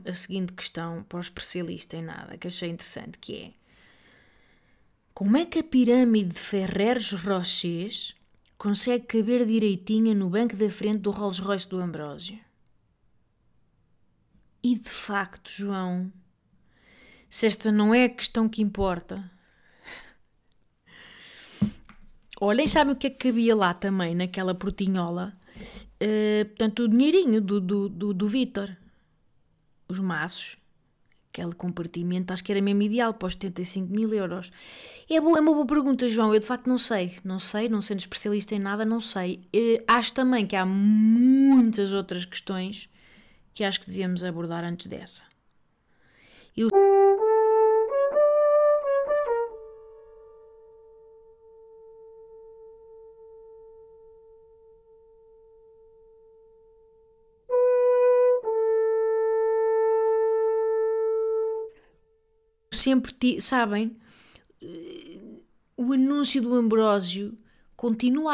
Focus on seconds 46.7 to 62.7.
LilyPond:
\new Staff \with { instrumentName = "horn" } { \time 4/4 \tempo 4 = 128 g'4 a'4. cis''8 d''4~ | d''8 cis''8 d''8 ais'8 a'2~ | a'1~ | a'1~ |
a'1~ | a'2. b'4~ | b'4 a'2.~ | a'1 | }